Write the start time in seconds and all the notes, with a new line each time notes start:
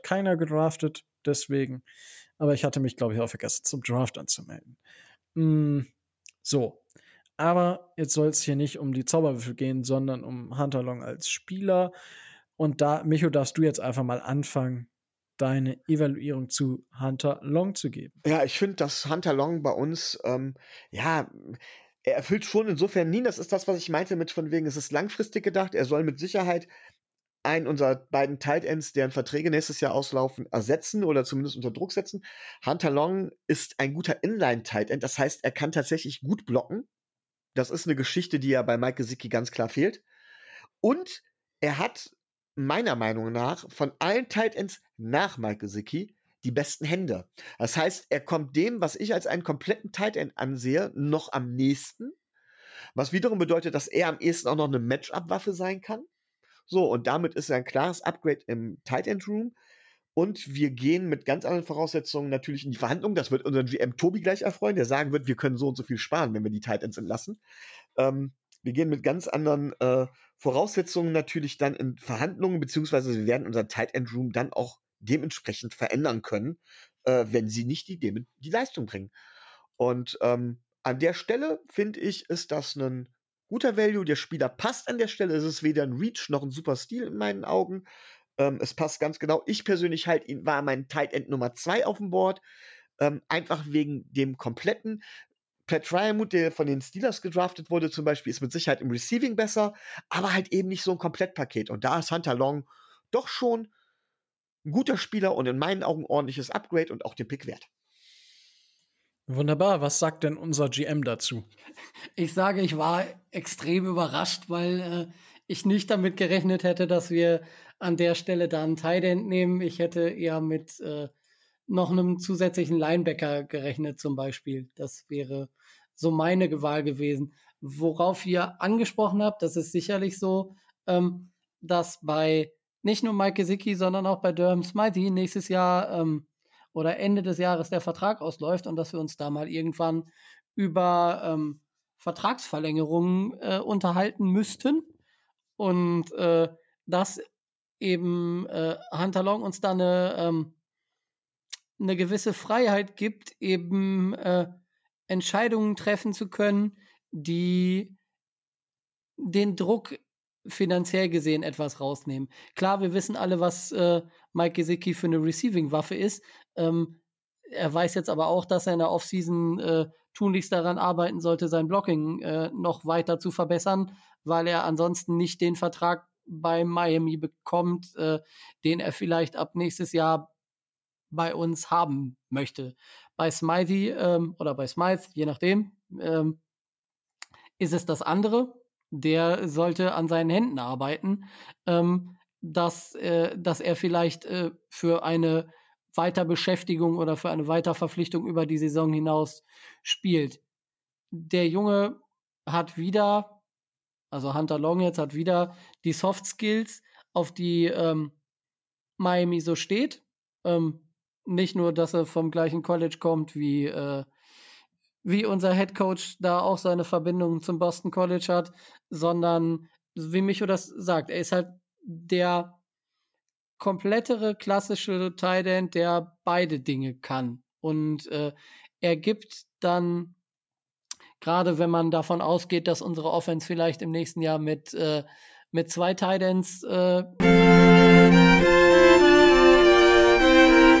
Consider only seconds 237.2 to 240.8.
237.20 F3 C4 A4 F5
238.10 A#4 G5
238.39 F4 C5 A5
238.71 E4
238.99 D4 D5
239.29 C4
239.61 A#3 G5
240.20 C4 E4 C5
240.48 A#4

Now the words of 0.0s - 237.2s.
keiner gedraftet, deswegen. Aber ich hatte mich, glaube ich, auch vergessen, zum Draft anzumelden. Mm, so. Aber jetzt soll es hier nicht um die Zauberwürfel gehen, sondern um Hunter Long als Spieler. Und da, Micho, darfst du jetzt einfach mal anfangen, deine Evaluierung zu Hunter Long zu geben. Ja, ich finde, dass Hunter Long bei uns, ähm, ja, er erfüllt schon insofern nie, das ist das, was ich meinte mit von wegen, es ist langfristig gedacht, er soll mit Sicherheit einen unserer beiden Tight Ends, deren Verträge nächstes Jahr auslaufen, ersetzen oder zumindest unter Druck setzen. Hunter Long ist ein guter Inline-Tight End, das heißt, er kann tatsächlich gut blocken. Das ist eine Geschichte, die ja bei Mike Gesicki ganz klar fehlt. Und er hat meiner Meinung nach von allen Tight Ends nach Mike Gesicki die besten Hände. Das heißt, er kommt dem, was ich als einen kompletten Tight End ansehe, noch am nächsten. Was wiederum bedeutet, dass er am ehesten auch noch eine Matchup-Waffe sein kann. So, und damit ist ein klares Upgrade im Tight End Room. Und wir gehen mit ganz anderen Voraussetzungen natürlich in die Verhandlungen. Das wird unseren GM Tobi gleich erfreuen, der sagen wird, wir können so und so viel sparen, wenn wir die Titans entlassen. Ähm, wir gehen mit ganz anderen äh, Voraussetzungen natürlich dann in Verhandlungen, beziehungsweise wir werden unser Tight End Room dann auch dementsprechend verändern können, äh, wenn sie nicht die, die Leistung bringen. Und ähm, an der Stelle finde ich, ist das ein guter Value. Der Spieler passt an der Stelle. Es ist weder ein Reach noch ein super Stil in meinen Augen. Ähm, es passt ganz genau. Ich persönlich halt ihn war mein Tight End Nummer zwei auf dem Board. Ähm, einfach wegen dem kompletten. Pat Fryermuth, der von den Steelers gedraftet wurde, zum Beispiel, ist mit Sicherheit im Receiving besser, aber halt eben nicht so ein Komplettpaket. Und da ist Hunter Long doch schon ein guter Spieler und in meinen Augen ordentliches Upgrade und auch den Pick wert. Wunderbar. Was sagt denn unser GM dazu? Ich sage, ich war extrem überrascht, weil äh, ich nicht damit gerechnet hätte, dass wir an der Stelle da einen Tight End nehmen. Ich hätte eher mit äh, noch einem zusätzlichen Linebacker gerechnet zum Beispiel. Das wäre so meine Wahl gewesen. Worauf ihr angesprochen habt, das ist sicherlich so, ähm, dass bei nicht nur Mike Gesicki, sondern auch bei Durham Smitey nächstes Jahr ähm, oder Ende des Jahres der Vertrag ausläuft und dass wir uns da mal irgendwann über ähm, Vertragsverlängerungen äh, unterhalten müssten. Und äh, dass eben äh, Hunter Long uns da eine, ähm, eine gewisse Freiheit gibt, eben äh, Entscheidungen treffen zu können, die den Druck finanziell gesehen etwas rausnehmen. Klar, wir wissen alle, was äh, Mike Gesicki für eine Receiving-Waffe ist. Ähm, er weiß jetzt aber auch, dass er in der Offseason äh, tunlichst daran arbeiten sollte, sein Blocking äh, noch weiter zu verbessern, weil er ansonsten nicht den Vertrag bei Miami bekommt, äh, den er vielleicht ab nächstes Jahr bei uns haben möchte. Bei Smythe ähm, oder bei Smythe, je nachdem, ähm, ist es das andere der sollte an seinen Händen arbeiten, ähm, dass, äh, dass er vielleicht äh, für eine Weiterbeschäftigung oder für eine Weiterverpflichtung über die Saison hinaus spielt. Der Junge hat wieder, also Hunter Long jetzt hat wieder die Soft Skills, auf die ähm, Miami so steht. Ähm, nicht nur, dass er vom gleichen College kommt wie äh, wie unser Head Coach da auch seine Verbindung zum Boston College hat, sondern wie Micho das sagt, er ist halt der komplettere klassische Tight der beide Dinge kann. Und äh, er gibt dann, gerade wenn man davon ausgeht, dass unsere Offense vielleicht im nächsten Jahr mit, äh, mit zwei Tight Ends äh,